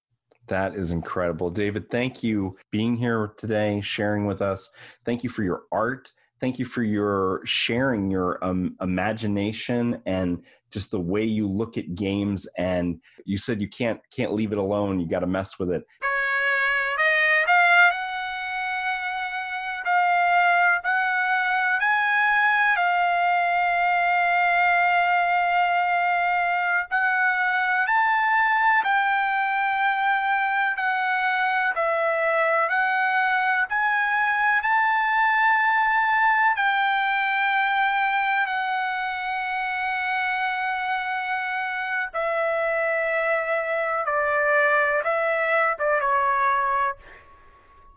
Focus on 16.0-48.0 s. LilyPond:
\new Staff \with { instrumentName = "trumpet" } { \time 4/4 \tempo 4 = 62 cis''4 dis''8 f''8 fis''2 | f''4 fis''4 gis''4 f''4~ | f''2.~ f''16 fis''8.~ | fis''16 a''4 g''2 fis''8.~ |
fis''16 e''4 fis''4 gis''4 a''8.~ | a''4~ a''16 g''2 fis''8.~ | fis''2. e''4~ | e''4 d''4 e''8. d''16 cis''4 | }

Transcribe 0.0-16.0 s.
That is incredible. David thank you being here today sharing with us. Thank you for your art. Thank you for your sharing your um, imagination and just the way you look at games. And you said you can't can't leave it alone. You got to mess with it